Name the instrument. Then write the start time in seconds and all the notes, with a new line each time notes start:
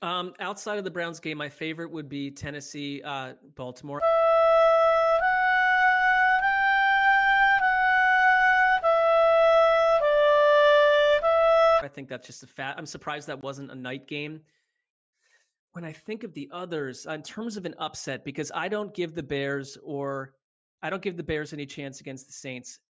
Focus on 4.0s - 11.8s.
clarinet
4.00 E5
5.19 F#5
6.39 G5
7.59 F#5
8.82 E5
10.01 D5
11.21 E5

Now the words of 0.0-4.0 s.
Um, outside of the Browns game, my favorite would be Tennessee, uh, Baltimore.